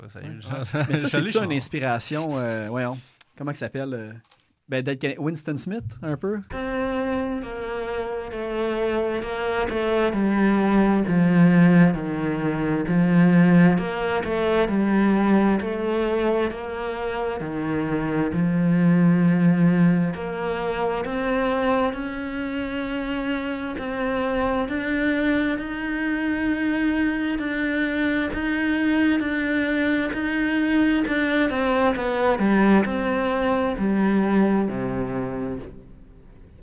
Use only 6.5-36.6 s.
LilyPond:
\new Staff \with { instrumentName = "cello" } { \time 4/4 \tempo 4 = 66 c'4 ais4 a4 ais8 a8 | g4 f4 dis4 f4 | ais8 a8 g4 a4 ais4 | dis4 f2 ais4 |
c'4 cis'2 c'4 | d'4 dis'2 d'4 | dis'4 d'4 dis'4 d'8 c'8 | b8 g8 c'4 g4 c4 | }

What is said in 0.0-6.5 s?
là, sérieux. Mais ça, c'est ça une inspiration. euh, voyons. Comment il s'appelle euh, ben, Dead Winston Smith, un peu?